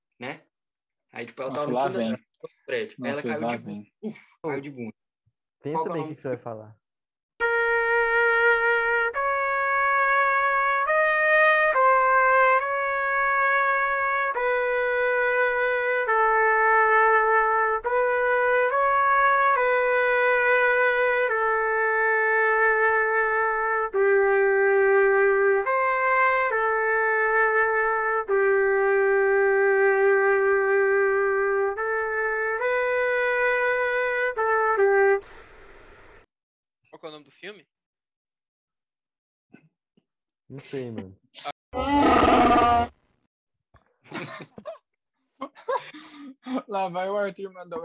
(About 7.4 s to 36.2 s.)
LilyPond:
\new Staff \with { instrumentName = "trumpet" } { \time 4/4 \tempo 4 = 69 ais'2 cis''2 | dis''4 c''4 cis''2 | b'2 a'2 | b'4 cis''4 b'2 |
a'2. g'4~ | g'4 c''4 a'2 | g'1 | a'4 b'2 a'8 g'8 | }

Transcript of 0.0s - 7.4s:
né? Aí, tipo, ela Nossa, tava lá no quinto vem. prédio. Aí ela Nossa, caiu lá de bunda. Uf, caiu de bunda. Pensa Qual é bem o que, que você vai falar.